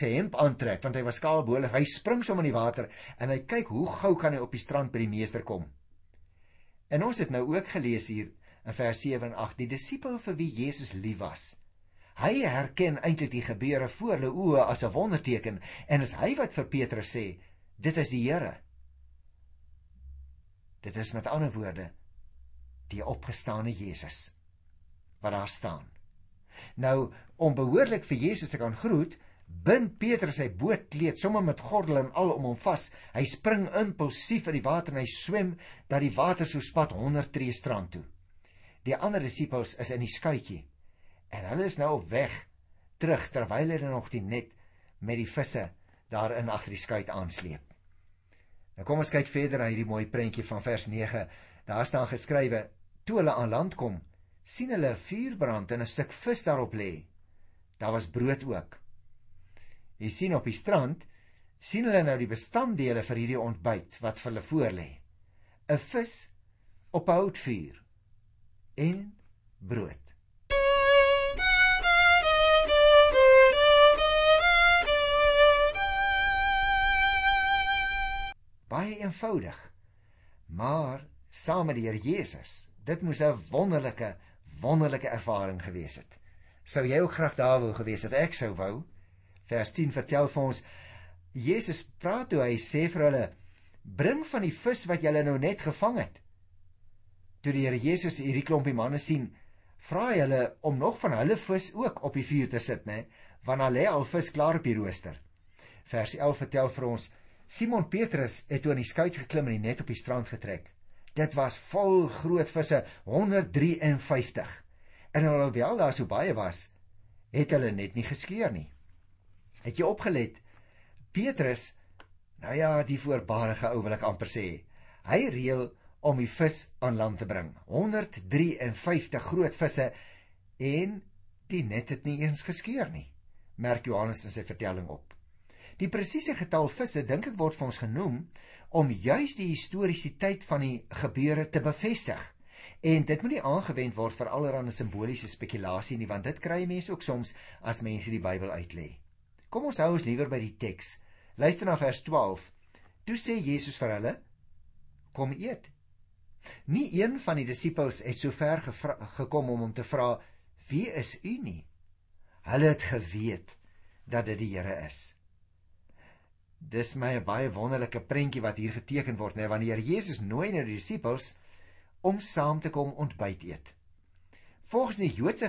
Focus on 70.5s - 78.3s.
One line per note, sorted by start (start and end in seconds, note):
70.50 71.37 C#5
71.38 71.81 F#5
71.83 72.22 F5
72.22 72.65 D#5
72.68 73.11 D5
73.12 73.52 C5
73.52 73.95 D5
73.97 74.40 D#5
74.40 74.83 F5
74.86 75.73 D5
75.74 78.32 G5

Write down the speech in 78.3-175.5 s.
Baie eenvoudig. Maar saam met die Here Jesus, dit moes 'n wonderlike wonderlike ervaring gewees het. Sou jy ook graag daar wou gewees het? Ek sou wou. Vers 10 vertel vir ons Jesus praat toe hy sê vir hulle bring van die vis wat julle nou net gevang het. Toe die Here Jesus hierdie klompie manne sien, vra hy hulle om nog van hulle vis ook op die vuur te sit, né? Want hulle lê al vis klaar op die rooster. Vers 11 vertel vir ons Simon Petrus het toe in die skuit geklim en die net op die strand getrek. Dit was vol groot visse, 153. En alhoewel daar so baie was, het hulle net nie geskeur nie. Het jy opgelet? Petrus, nou ja, die voorbarige ou wil ek amper sê, hy reël om die vis aan land te bring. 153 groot visse en die net het nie eens geskeur nie. Merk Johannes in sy vertelling op. Die presiese getal visse dink ek word vir ons genoem om juis die historiesiteit van die gebeure te bevestig. En dit moet nie aangewend word vir allerlei simboliese spekulasie nie, want dit kry mense ook soms as mense die Bybel uitlê. Kom ons hou ons liewer by die teks. Luister na vers 12. Toe sê Jesus vir hulle: Kom eet. Nie een van die disippels het so ver gekom om hom te vra: Wie is u nie? Hulle het geweet dat dit die Here is. Dis my 'n baie wonderlike prentjie wat hier geteken word, né, wanneer Jesus nooi na die disippels om saam te kom ontbyt eet. Volgens die Joodse